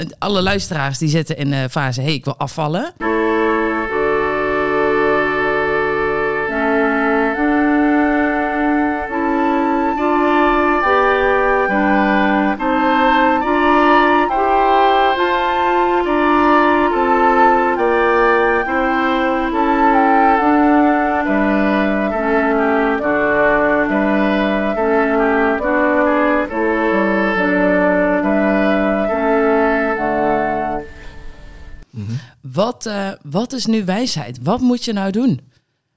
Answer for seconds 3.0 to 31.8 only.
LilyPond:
<<
  \new Staff \with { instrumentName = "flute" } { \time 4/4 \tempo 4 = 69 cis''4 d''2. | e''4 fis''2 a''4~ | a''4 g''2 a''4 | ais''4 g''4 a''4 ais''4 |
a''4 g''2 a''8 g''8 | fis''4 e''2 d''4 | e''2 d''4 cis''4 | d''4 e''2 fis''4 | }
  \new Staff \with { instrumentName = "oboe" } { \time 4/4 a'1~ | a'1 | d''2 b'4 c''4 | d''4 c''2 d''4 |
a'4 d''4 c''4 a'4~ | a'4 b'4 a'8 g'8 fis'4 | b'4 a'8 g'8 fis'8 gis'8 a'4~ | a'4 b'4 a'2 | }
  \new Staff \with { instrumentName = "clarinet" } { \time 4/4 e'4 fis'2. | cis'4 d'2 e'4 | f'4 g'4 d'4 dis'4 | f'4 g'4 f'2~ |
f'2 e'2 | d'2 cis'4 d'4~ | d'4 cis'4 d'4 e'4 | d'2 cis'4 a4 | }
  \new Staff \with { instrumentName = "bassoon" } { \time 4/4 a4 d2. | a4 d'2 cis'4 | d'4 b4 g4 c'4 | d'4 e'4 f'4 d'4 |
c'4 ais4 c'4 cis'4 | d'4 g4 a4 d4 | g4 a4 b4 a8 g8 | fis4 g4 a4 d4 | }
>>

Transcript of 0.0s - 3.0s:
alle luisteraars die zitten in de fase, hey, ik wil afvallen.